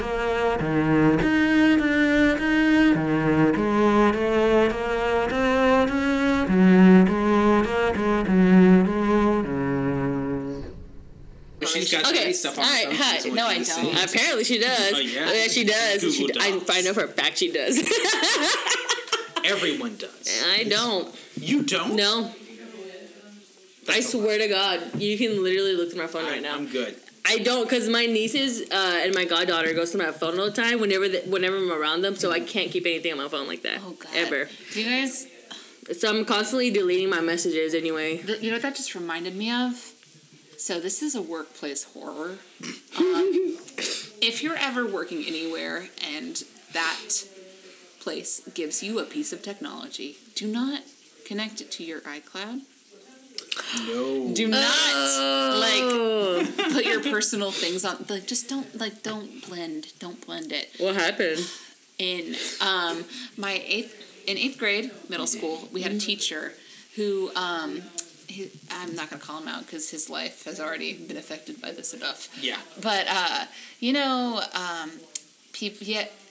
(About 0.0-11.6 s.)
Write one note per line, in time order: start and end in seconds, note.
0.00 0.59 A#3
0.59 1.18 D#3
1.22 1.78 D#4
1.78 2.37 D4
2.38 2.95 D#4
2.95 3.53 D#3
3.56 4.14 G#3
4.14 4.70 A3
4.70 5.29 A#3
5.30 5.88 C4
5.88 6.47 C#4
6.47 7.06 F#3
7.08 7.64 G#3
7.64 7.94 A#3
7.95 8.25 G#3
8.27 8.85 F#3
8.85 9.43 G#3
9.43 10.61 C#3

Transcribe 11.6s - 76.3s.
Oh, she's got Okay, stuff on all her phone. hi. No, I don't. Apparently she does. Oh, yeah? she does. She, I. I know for a fact she does. Everyone does. I don't. You don't? No. I That's swear to God, you can literally look through my phone lie. right now. I'm good. I don't because my nieces uh, and my goddaughter goes through my phone all the time whenever the, whenever I'm around them, so I can't keep anything on my phone like that Oh God. ever. Do you guys? So I'm constantly deleting my messages anyway. th- You know what that just reminded me of? So this is a workplace horror. Um, if you're ever working anywhere and that place gives you a piece of technology, do not connect it to your iCloud. No. Do not Oh, like put your personal things on. Like just don't like don't blend. Don't blend it. what happened? in um, my eighth in eighth grade middle school we had a teacher who um, he, i'm not going to call him out because his life has already been affected by this enough Yeah. but uh, you know um, people yeah